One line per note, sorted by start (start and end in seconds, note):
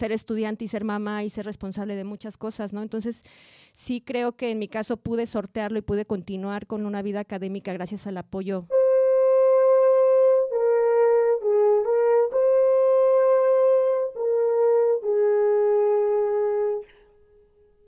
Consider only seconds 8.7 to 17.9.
8.70 10.51 C5
10.51 11.41 A#4
11.41 11.85 G#4
11.85 12.30 A#4
12.32 14.13 C5
14.15 15.02 A#4
15.02 16.84 G#4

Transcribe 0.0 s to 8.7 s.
ser estudiante y ser mamá y ser responsable de muchas cosas, ¿no? Entonces, sí creo que en mi caso pude sortearlo y pude continuar con una vida académica gracias al apoyo,